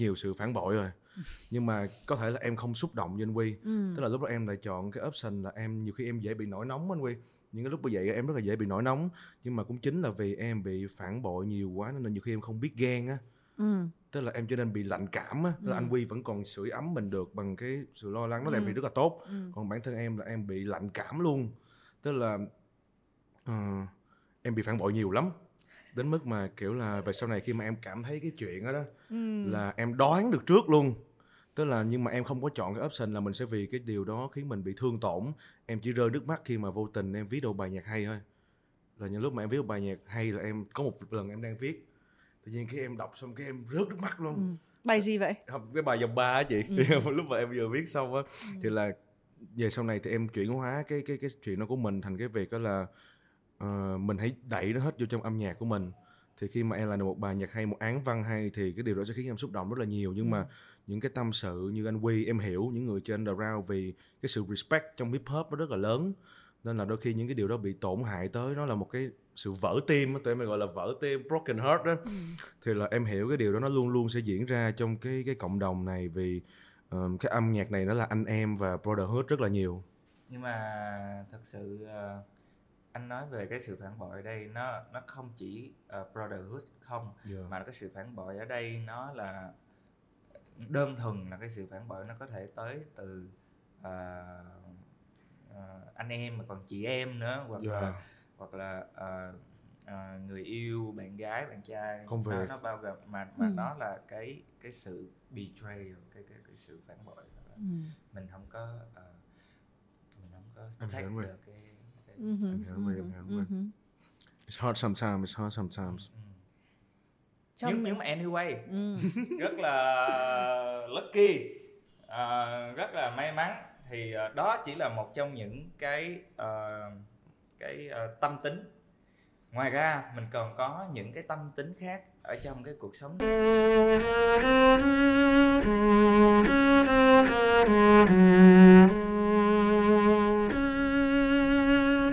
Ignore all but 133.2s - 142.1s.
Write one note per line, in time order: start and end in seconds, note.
133.20 134.00 A3
134.00 134.41 A#3
134.42 134.79 C4
134.79 135.60 C#4
135.64 136.45 G#3
136.46 136.85 C#4
136.85 137.26 C4
137.27 137.66 A#3
137.66 138.07 G#3
138.08 138.88 F#3
138.88 140.50 G#3
140.51 142.12 C#4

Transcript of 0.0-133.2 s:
nhiều sự phản bội rồi. Nhưng mà có thể là em không xúc động như anh Quy. Ừ. tức là lúc đó em lại chọn cái option là em nhiều khi em dễ bị nổi nóng anh Quy. Những cái lúc như vậy em rất là dễ bị nổi nóng. Nhưng mà cũng chính là vì em bị phản bội nhiều quá nên là nhiều khi em không biết ghen á. Ừ. tức là em cho nên bị lạnh cảm á. Là anh Quy vẫn còn sưởi ấm mình được bằng cái sự lo lắng đó là em bị rất là tốt. Còn bản thân em là em bị lạnh cảm luôn tức là ờ, em bị phản bội nhiều lắm. Đến mức mà kiểu là về sau này khi mà em cảm thấy cái chuyện đó đó là em đoán được trước luôn. Tức là nhưng mà em không có chọn cái option là mình sẽ vì cái điều đó khiến mình bị thương tổn. Em chỉ rơi nước mắt khi mà vô tình em viết đầu bài nhạc hay thôi. Là những lúc mà em viết một bài nhạc hay là em có một lần em đang viết tự nhiên khi em đọc xong cái em rớt nước mắt luôn. Bài gì vậy? Cái bài dòng ba á chị. Lúc mà em vừa viết xong á thì là về sau này thì em chuyển hóa cái cái cái chuyện đó của mình thành cái việc đó là ờ, mình hãy đẩy nó hết vô trong âm nhạc của mình. Thì khi mà em làm được một bài nhạc hay một án văn hay thì cái điều đó sẽ khiến em xúc động rất là nhiều. Nhưng mà những cái tâm sự như anh Quy em hiểu những người trên underground vì cái sự respect trong hip hop nó rất là lớn. Nên là đôi khi những cái điều đó bị tổn hại tới nó là một cái sự vỡ tim tụi em gọi là vỡ tim broken heart đó thì là em hiểu cái điều đó nó luôn luôn sẽ diễn ra trong cái cái cộng đồng này vì ờm, cái âm nhạc này nó là anh em và brotherhood rất là nhiều nhưng mà thật sự ờ, anh nói về cái sự phản bội ở đây nó nó không chỉ ờ, brotherhood không Yeah. mà cái sự phản bội ở đây nó là đơn thuần là cái sự phản bội nó có thể tới từ ờ, ờ, anh em mà còn chị em nữa hoặc Yeah. là hoặc là ờ, ờ, người yêu bạn gái bạn trai Công nó, việc. nó bao gồm mà mà Ừ. nó là cái cái sự betrayal cái cái cái sự phản bội ừ. mình không có ờ, mình không có Em take được cái, cái hử, Em hiểu hử, em hiểu hử. it's hard sometimes it's hard sometimes ừ. Trong nhưng mình- nhưng mà anyway Ừ. rất là lucky à, rất là may mắn thì à, đó chỉ là một trong những cái à, cái à, tâm tính ngoài ra mình còn có những cái tâm tính khác ở trong cái cuộc sống